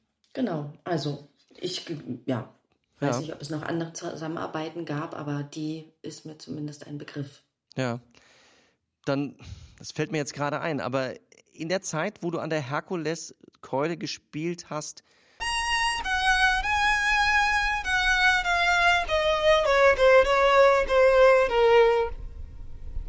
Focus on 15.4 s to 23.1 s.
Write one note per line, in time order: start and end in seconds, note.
15.40 16.01 A#5
16.04 16.62 F#5
16.62 17.83 G#5
17.83 18.43 F#5
18.43 19.04 F5
19.08 19.65 D#5
19.65 19.96 C#5
19.97 20.24 C5
20.24 20.85 C#5
20.88 21.48 C5
21.48 22.09 A#4